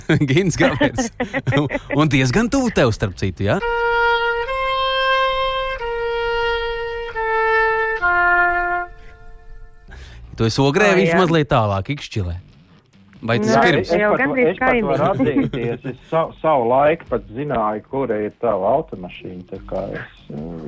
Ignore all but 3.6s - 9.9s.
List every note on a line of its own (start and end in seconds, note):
3.60 4.46 A#4
4.46 5.79 C5
5.79 7.12 A#4
7.15 8.00 A4
8.00 8.88 F4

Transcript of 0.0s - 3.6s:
Gins Gavers. un diezgan tuvu tev, starp citu, jā?